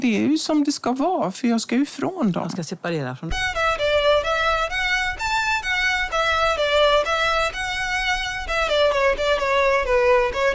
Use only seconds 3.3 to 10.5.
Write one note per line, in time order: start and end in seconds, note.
3.31 3.54 F#5
3.54 3.78 E5
3.78 4.23 D5
4.23 4.69 E5
4.69 5.16 F#5
5.19 5.62 A5
5.62 6.09 F#5
6.11 6.57 E5
6.57 7.04 D5
7.05 7.51 E5
7.53 8.47 F#5
8.47 8.68 E5
8.68 8.92 D5
8.92 9.15 C#5
9.17 9.39 D5
9.39 9.85 C#5
9.85 10.32 B4
10.33 10.54 C#5